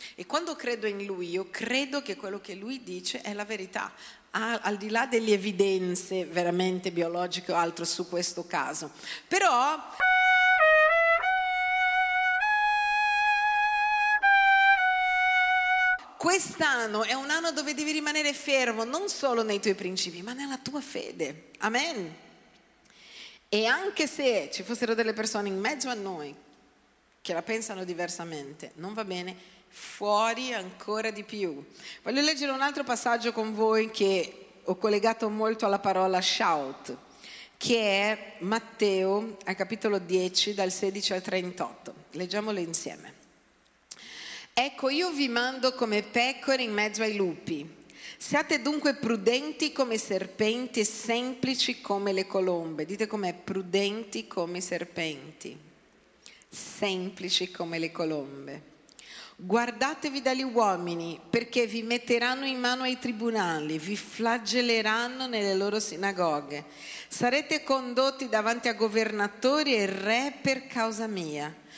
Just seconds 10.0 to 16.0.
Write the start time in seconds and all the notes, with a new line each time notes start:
10.00 F#5
10.59 D#5
10.89 E5
11.22 F#5
12.40 G#5
14.21 G5
14.76 F#5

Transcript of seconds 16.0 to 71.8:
quest'anno è un anno dove devi rimanere fermo non solo nei tuoi principi, ma nella tua fede. Amen. E anche se ci fossero delle persone in mezzo a noi che la pensano diversamente, non va bene, fuori ancora di più. Voglio leggere un altro passaggio con voi che ho collegato molto alla parola shout, che è Matteo al capitolo 10 dal 16 al 38. Leggiamolo insieme. Ecco, io vi mando come pecore in mezzo ai lupi. Siate dunque prudenti come serpenti e semplici come le colombe. Dite com'è, prudenti come serpenti semplici come le colombe. Guardatevi dagli uomini perché vi metteranno in mano ai tribunali, vi flagelleranno nelle loro sinagoghe. Sarete condotti davanti a governatori e re per causa mia,